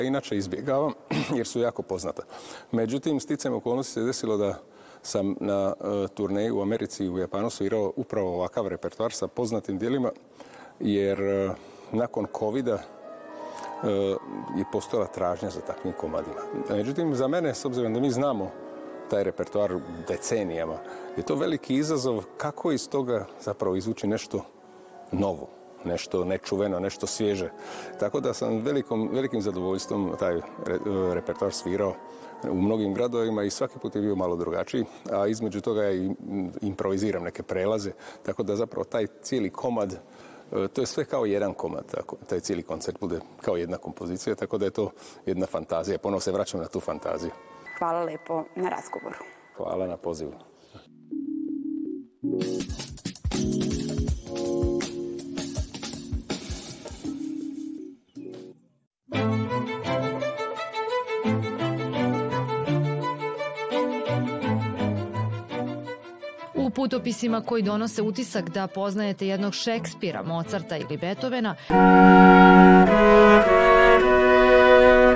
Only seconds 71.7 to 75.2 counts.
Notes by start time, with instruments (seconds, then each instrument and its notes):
71.70 cello F#3, clarinet C#4, oboe A#4, flute F#5
72.85 cello G#3, clarinet G#4, oboe B4, flute E5
73.42 cello A#3, clarinet F#4, oboe C#5
74.00 cello B3, oboe B4, flute D#5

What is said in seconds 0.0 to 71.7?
inače izbjegavam jer su jako poznata. Međutim, sticajem okolnosti se desilo da sam na uh, turneju u Americi i u Japanu svirao upravo ovakav repertoar sa poznatim dijelima jer uh, nakon covida je postojala tražnja za takvim komadima. Međutim, za mene, s obzirom da mi znamo taj repertoar decenijama, je to veliki izazov kako iz toga zapravo izvući nešto novo, nešto nečuveno, nešto svježe. Tako da sam velikom, velikim zadovoljstvom taj re, repertoar svirao u mnogim gradovima i svaki put je bio malo drugačiji, a između toga ja improviziram neke prelaze, tako da zapravo taj cijeli komad to je sve kao jedan komad, tako, taj cijeli koncert bude kao jedna kompozicija, tako da je to jedna fantazija. Ponovo se vraćam na tu fantaziju. Hvala lepo na razgovoru. Hvala na pozivu. U putopisima koji donose utisak da poznajete jednog Šekspira, Mozarta ili Beethovena,